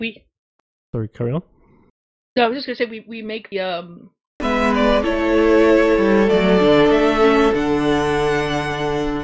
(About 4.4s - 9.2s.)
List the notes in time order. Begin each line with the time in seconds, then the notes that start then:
4.40 G#3 B3 B4 E5
4.74 D5
5.02 A3 E4 A4 C#5
5.97 G3
6.27 F#3 A3 D5
6.59 D3 D4
6.89 A3 E5
7.20 C#4
7.53 D3 D4 F#5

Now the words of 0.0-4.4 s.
we. sorry, carry on. No, I was just gonna say we we make the um